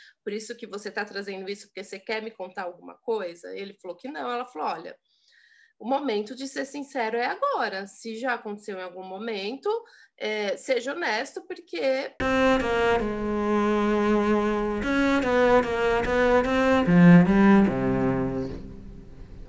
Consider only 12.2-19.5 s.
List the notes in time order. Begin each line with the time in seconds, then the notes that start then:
12.20 C4
12.60 A#3
13.00 G#3
14.83 C#4
15.23 B3
15.63 A#3
16.05 B3
16.45 C4
16.86 F3
17.26 G3
17.68 C3